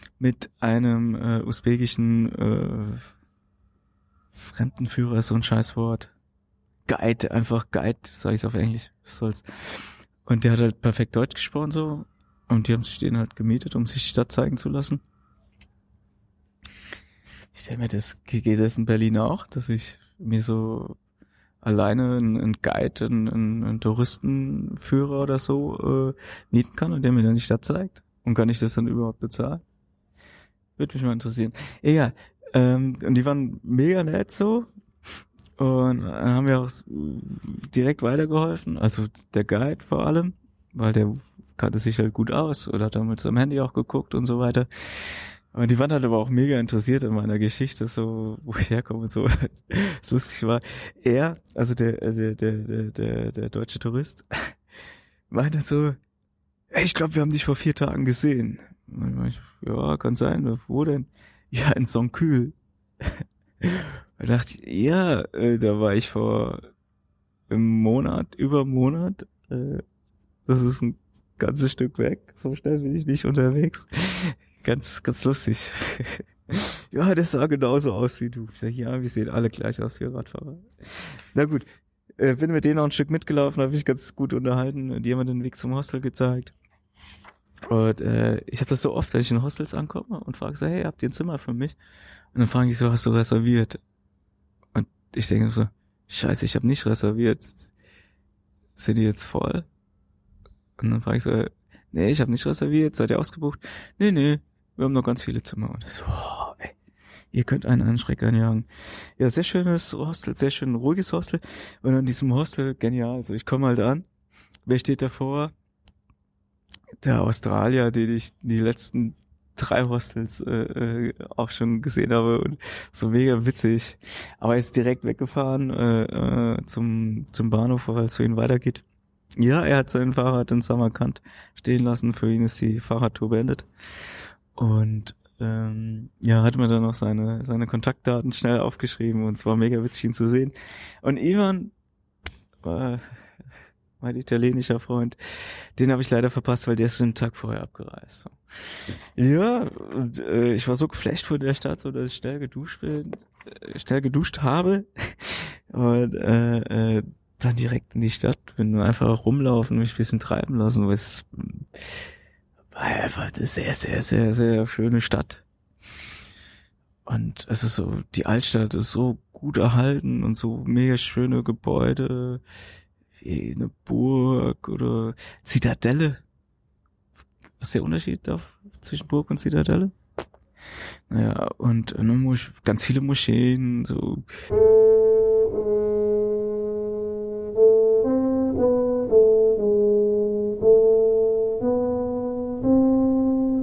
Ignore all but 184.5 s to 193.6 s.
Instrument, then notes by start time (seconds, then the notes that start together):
tuba
184.50 A3
185.52 G#3
187.54 A3
188.03 C4
188.57 B3
189.09 A3
189.57 G#3
190.61 A3
191.60 B3
192.62 C4